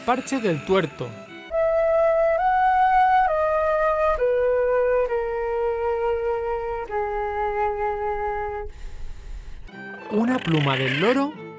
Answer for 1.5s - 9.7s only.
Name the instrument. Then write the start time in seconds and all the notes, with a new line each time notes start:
flute
1.50 E5
2.38 F#5
3.27 D#5
4.17 B4
5.07 A#4
6.89 G#4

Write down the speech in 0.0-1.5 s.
parche del tuerto,